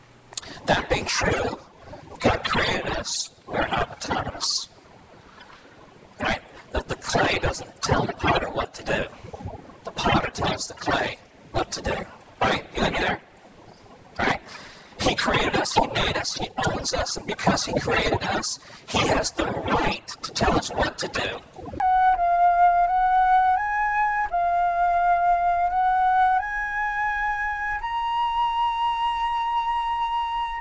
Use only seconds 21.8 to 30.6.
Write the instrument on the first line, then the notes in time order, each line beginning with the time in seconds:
flute
21.80 F#5
22.16 F5
22.87 F#5
23.56 G#5
24.30 F5
25.70 F#5
26.39 G#5
27.80 A#5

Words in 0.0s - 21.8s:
that being true, God created us. We're not autonomous. Right? That the clay doesn't tell the potter what to do. The potter tells the clay what to do. Right? You me there? Created us, He made us, He owns us, and because He created us, He has the right to tell us what to do